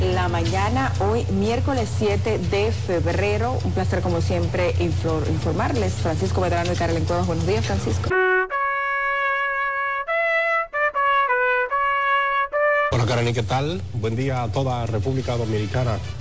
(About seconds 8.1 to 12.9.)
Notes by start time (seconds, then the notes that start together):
8.10 F#4
8.50 C#5
10.06 E5
10.72 D5
10.94 C#5
11.27 B4
11.69 C#5
12.52 D5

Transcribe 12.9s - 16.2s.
Hola Karen, ¿qué tal? Buen día a toda República Dominicana.